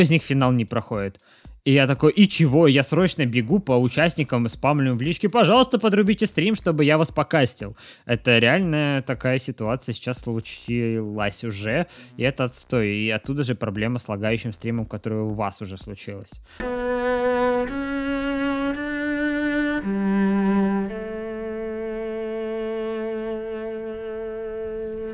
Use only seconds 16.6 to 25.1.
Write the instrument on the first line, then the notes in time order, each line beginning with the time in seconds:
cello
16.60 B3
17.68 C#4
18.74 D4
19.82 G3
20.89 A3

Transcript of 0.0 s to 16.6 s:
из них финал не проходит. И я такой, и чего? Я срочно бегу по участникам спамлю в личке, пожалуйста, подрубите стрим, чтобы я вас покастил. Это реальная такая ситуация сейчас случилась уже, и это отстой. И оттуда же проблема с лагающим стримом, которая у вас уже случилась.